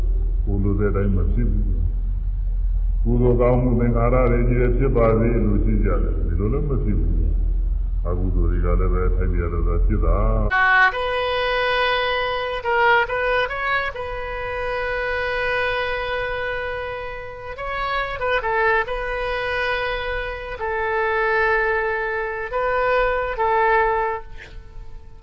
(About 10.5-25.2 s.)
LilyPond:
\new Staff \with { instrumentName = "oboe" } { \time 4/4 \tempo 4 = 140 fis'4 b'2.~ | b'4 ais'4 b'4 cis''4 | b'1~ | b'1~ |
b'8 cis''4. b'8 a'4 b'8~ | b'2.~ b'8 a'8~ | a'1 | b'2 a'2 | }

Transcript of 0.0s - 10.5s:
ကိုလိုတဲ့အတိုင်းမဖြစ်ဘူးကုသိုလ်ကောင်းမှုသင်္ခါရတွေကြီးတွေဖြစ်ပါစေလို့ရှိကြတယ်ဒီလိုလည်းမဖြစ်ဘူးအကုသိုလ်တွေကလည်းပဲထိုက်ပြရလို့ဖြစ်တာ